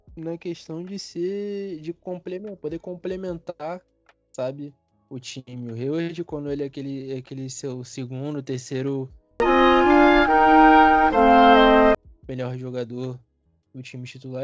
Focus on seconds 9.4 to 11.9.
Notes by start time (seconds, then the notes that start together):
9.40 C4 F4 D#5 G#5
9.84 D4 F5
10.26 D#4 A#4 G5
11.11 A3 C4 C5 F5
11.54 D#5